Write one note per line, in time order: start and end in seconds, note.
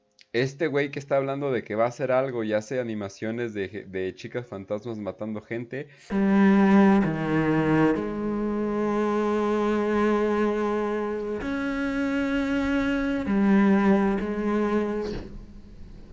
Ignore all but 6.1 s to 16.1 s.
6.10 7.02 G3
7.04 7.95 D#3
7.95 11.41 G#3
11.41 13.25 C#4
13.25 14.18 G3
14.20 15.12 G#3